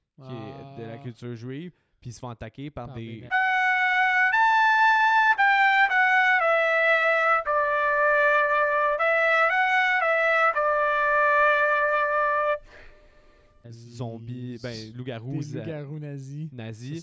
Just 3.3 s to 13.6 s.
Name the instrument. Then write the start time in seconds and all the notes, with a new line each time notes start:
trumpet
3.30 F#5
4.32 A5
5.37 G5
5.89 F#5
6.40 E5
7.45 D5
8.98 E5
9.50 F#5
10.01 E5
10.54 D5